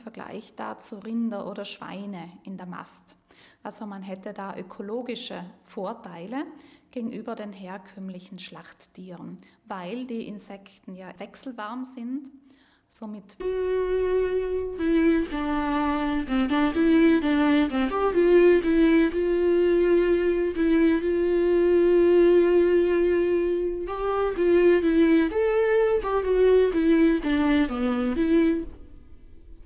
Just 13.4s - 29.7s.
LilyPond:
\new Staff \with { instrumentName = "viola" } { \time 4/4 \tempo 4 = 126 fis'2. e'4 | d'2 c'8 d'8 e'4 | d'4 c'8 g'8 f'4 e'4 | f'2. e'4 |
f'1~ | f'2 g'4 f'4 | e'4 a'4. g'8 fis'4 | e'4 d'4 b4 e'4 | }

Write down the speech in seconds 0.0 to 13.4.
Vergleich dazu Rinder oder Schweine in der Mast. Also man hätte da ökologische Vorteile gegenüber den herkömmlichen Schlachttieren, weil die Insekten ja wechselwarm sind, somit